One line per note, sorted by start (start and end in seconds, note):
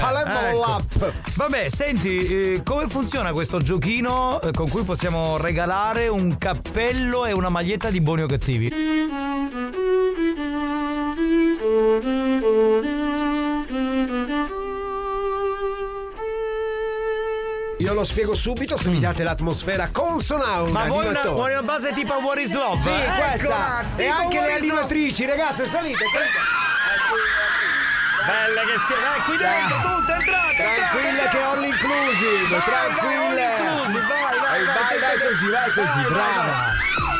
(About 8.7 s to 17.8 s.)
8.71 9.08 D#4
9.08 9.50 C#4
9.52 9.72 B3
9.73 10.14 F#4
10.16 10.36 E4
10.36 11.16 D4
11.16 11.57 E4
11.60 12.01 A3
12.02 12.41 C4
12.41 12.82 A3
12.82 13.65 D4
13.69 14.08 C4
14.08 14.27 B3
14.27 14.48 D4
14.48 16.13 G4
16.17 17.80 A4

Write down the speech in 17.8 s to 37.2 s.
Io lo spiego subito se mi date l'atmosfera consona a Ma vuoi una, vuoi una base tipo a What is Love? Sì, Eccola, questa. E tipo anche le is Love. animatrici, ragazzi, salite, salite. Belle che siete, eh, qui dentro, tutte, entrate, Tranquille entrate, che ho l'inclusive, Vai, vai, tranquille. all inclusive, vai, vai, vai, vai, vai così, vai così, brava.